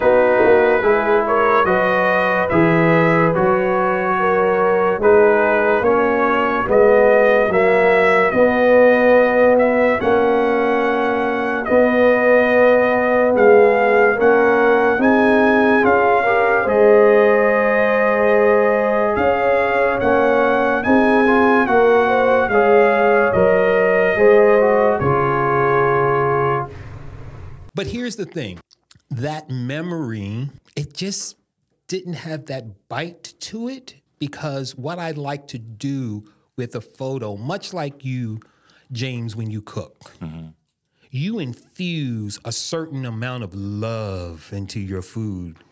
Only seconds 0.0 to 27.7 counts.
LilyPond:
<<
  \new Staff \with { instrumentName = "trumpet" } { \time 4/4 \tempo 4 = 72 b'4. cis''8 dis''4 e''4 | cis''2 b'4 cis''4 | dis''4 e''4 dis''4. e''8 | fis''2 dis''2 |
f''4 fis''4 gis''4 f''4 | dis''2. f''4 | fis''4 gis''4 fis''4 f''4 | dis''2 cis''2 | }
  \new Staff \with { instrumentName = "horn" } { \time 4/4 fis'4 gis'8 ais'8 b'2~ | b'4 ais'4 gis'4 fis'4~ | fis'1~ | fis'1 |
gis'4 ais'4 gis'4. ais'8 | c''2. cis''4~ | cis''4 gis'4 ais'8 c''8 cis''4~ | cis''4 c''4 gis'2 | }
  \new Staff \with { instrumentName = "trombone" } { \time 4/4 dis'4 e'4 fis'4 gis'4 | fis'2 dis'4 cis'4 | b4 ais4 b2 | cis'2 b2~ |
b4 cis'4 dis'4 f'8 g'8 | gis'1 | cis'4 dis'8 f'8 fis'4 gis'4 | ais'4 gis'8 fis'8 f'2 | }
  \new Staff \with { instrumentName = "tuba" } { \time 4/4 b8 ais8 gis4 fis4 e4 | fis2 gis4 ais4 | gis4 fis4 b2 | ais2 b2 |
gis4 ais4 c'4 cis'4 | gis2. cis'4 | ais4 c'4 ais4 gis4 | fis4 gis4 cis2 | }
>>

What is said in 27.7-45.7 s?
But here's the thing that memory, it just didn't have that bite to it because what I like to do with a photo, much like you, James, when you cook, mm-hmm. you infuse a certain amount of love into your food.